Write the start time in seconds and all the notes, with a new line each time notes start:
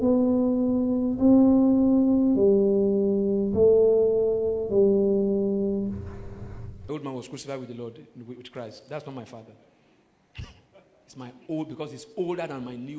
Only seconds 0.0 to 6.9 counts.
0.00 B3
1.18 C4
2.35 G3
3.53 A3
4.70 G3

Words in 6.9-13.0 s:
old man was crucified with the Lord, with Christ. That's not my father. It's my old, because he's older than my new